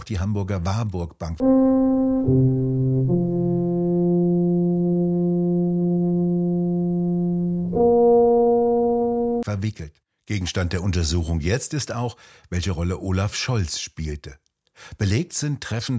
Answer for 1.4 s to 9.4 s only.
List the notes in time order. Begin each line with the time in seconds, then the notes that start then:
1.40 C4
2.26 C3
3.07 F3
7.75 A#3